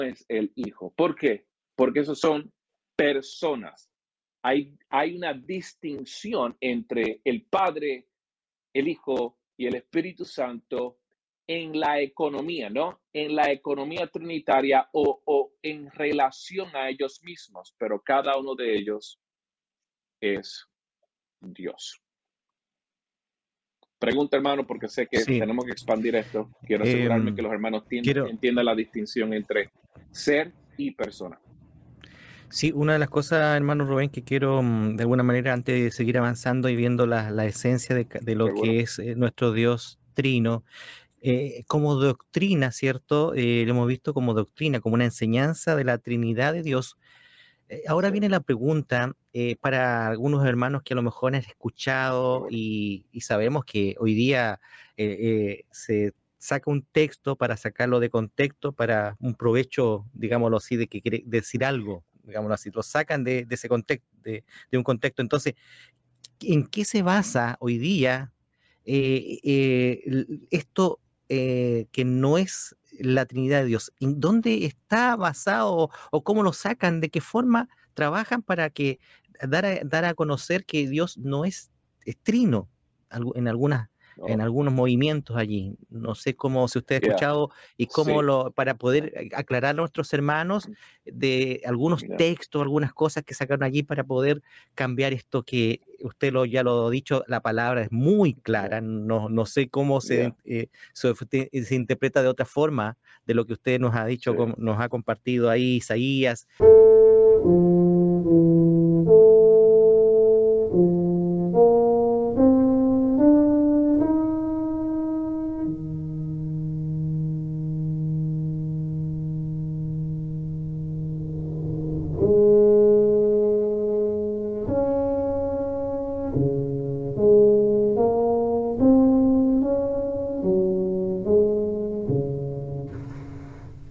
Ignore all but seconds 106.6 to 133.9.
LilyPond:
\new Staff \with { instrumentName = "tuba" } { \time 4/4 \tempo 4 = 73 a4 f4 e4 a4~ | a4 f4 ais4 c'4 | d'4 dis'2 dis4~ | dis1~ |
dis2. gis4~ | gis2 cis'2 | cis4 gis4 ais4 c'4 | cis'4 fis4 gis4 cis4 | }